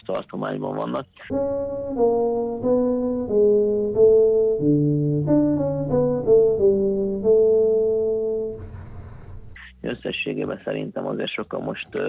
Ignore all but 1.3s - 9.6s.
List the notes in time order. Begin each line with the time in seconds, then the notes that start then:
1.30 C#4
1.96 A#3
2.62 B3
3.28 G#3
3.94 A3
4.59 D3
5.26 D4
5.56 C#4
5.90 B3
6.25 A3
6.58 G3
7.23 A3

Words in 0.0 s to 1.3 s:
tartományban vannak.